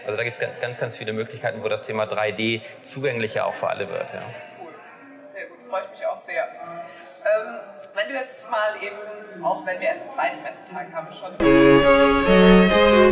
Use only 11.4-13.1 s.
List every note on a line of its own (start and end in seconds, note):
11.40 11.83 C#3
11.40 11.82 E4
11.40 11.86 G#4
11.40 12.25 C#5
11.83 12.25 C#4
11.83 12.24 G#4
11.83 12.69 C#5
12.24 12.69 F#3
12.24 12.67 A4
12.24 13.10 D#5
12.69 13.11 G#3
12.69 12.92 G#4
12.69 13.11 C5
12.92 13.11 F#4